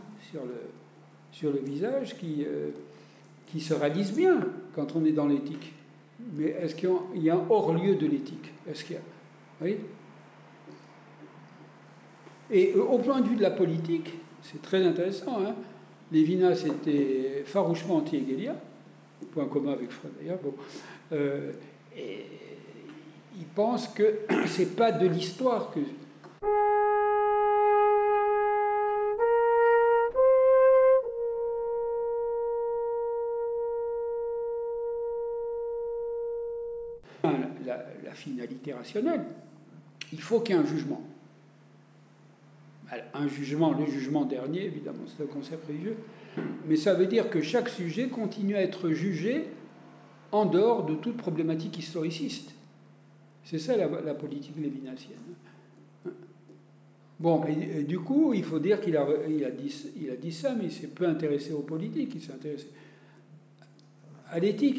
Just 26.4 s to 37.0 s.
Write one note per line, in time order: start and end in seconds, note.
26.42 29.18 G#4
29.18 30.10 A#4
30.14 31.03 C5
31.03 37.03 A#4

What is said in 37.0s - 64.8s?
la, finalité rationnelle, il faut qu'il y ait un jugement. Un jugement, le jugement dernier, évidemment, c'est un concept religieux, mais ça veut dire que chaque sujet continue à être jugé en dehors de toute problématique historiciste. C'est ça la, politique lévinasienne. Bon, et, du coup, il faut dire qu'il a, dit, a dit ça, mais il s'est peu intéressé aux politiques, il s'est intéressé à l'éthique.